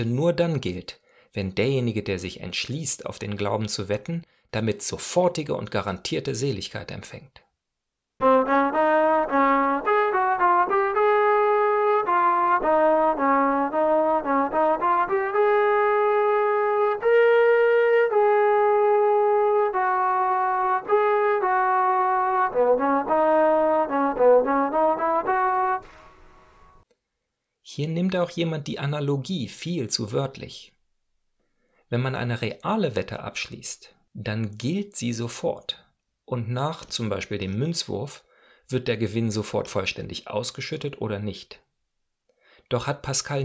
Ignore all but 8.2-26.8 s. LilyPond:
\new Staff \with { instrumentName = "trombone" } { \time 4/4 \tempo 4 = 109 c'8 cis'8 dis'4 cis'4 gis'8 fis'8 | f'8 g'8 gis'2 f'4 | dis'4 cis'4 dis'4 cis'8 dis'8 | f'8 g'8 gis'2. |
ais'2 gis'2~ | gis'4 fis'2 gis'4 | fis'2 b8 cis'8 dis'4~ | dis'8 cis'8 b8 cis'8 dis'8 e'8 fis'4 | }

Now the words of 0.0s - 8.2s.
nur dann gilt, wenn derjenige, der sich entschließt, auf den Glauben zu wetten, damit sofortige und garantierte Seligkeit empfängt.